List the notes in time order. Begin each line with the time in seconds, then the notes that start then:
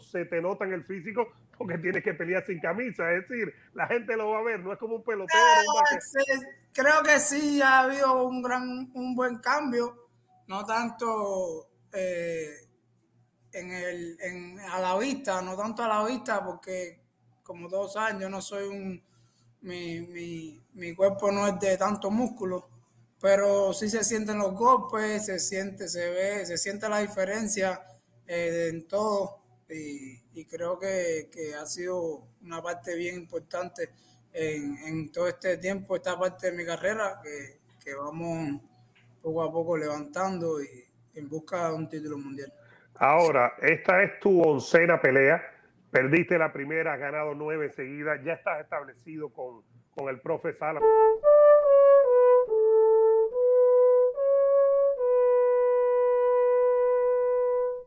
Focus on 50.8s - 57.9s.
50.80 A4
51.23 D5
51.62 C#5
52.04 B4
52.48 A4
53.31 B4
54.14 C#5
54.97 B4